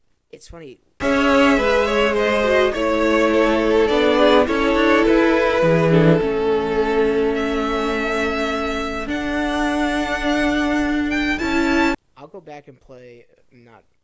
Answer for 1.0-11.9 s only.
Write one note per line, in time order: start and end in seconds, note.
1.00 1.58 C#4
1.00 2.42 G#4
1.00 1.57 C#5
1.00 2.16 E5
1.57 2.73 G#3
1.57 1.86 B4
1.86 2.13 C#5
2.13 2.71 C5
2.13 2.74 D#5
2.42 2.71 F#4
2.73 3.89 A3
2.73 3.89 E4
2.73 3.30 C#5
2.73 3.87 C#5
3.31 4.17 A4
3.87 4.47 B3
3.87 4.46 D4
3.87 4.44 D5
4.17 4.46 G#4
4.46 4.75 C#4
4.46 5.90 E4
4.46 5.62 A4
4.46 5.05 C#5
4.75 5.03 D4
5.05 5.62 E4
5.05 5.91 B4
5.62 6.20 E3
5.62 6.19 G#4
5.90 6.19 D4
5.90 7.34 A4
6.19 9.07 A3
6.19 9.06 C#4
6.19 11.95 A4
7.34 9.07 E5
9.06 11.37 D4
9.06 11.38 D4
9.06 11.09 F#5
11.09 11.38 G5
11.38 11.95 C#4
11.38 11.95 E4
11.38 11.95 A5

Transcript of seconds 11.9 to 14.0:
I'll go back and play not